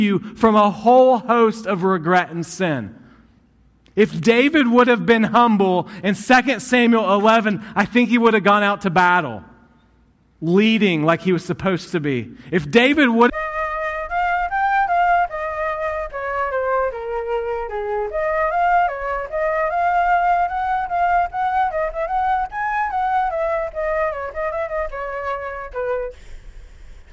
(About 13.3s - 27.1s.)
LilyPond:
\new Staff \with { instrumentName = "flute" } { \time 4/4 \tempo 4 = 150 dis''2 f''4 g''4 | f''4 dis''2 cis''4 | c''4 ais'2 gis'4 | dis''4 f''4 cis''4 dis''4 |
f''2 fis''4 f''4 | fis''4 dis''8 e''8 fis''4 gis''4 | fis''4 e''4 dis''4 cis''8 dis''8 | e''8 dis''8 cis''2 b'4 | }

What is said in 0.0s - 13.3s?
you from a whole host of regret and sin. If David would have been humble in 2 Samuel 11, I think he would have gone out to battle leading like he was supposed to be. If David would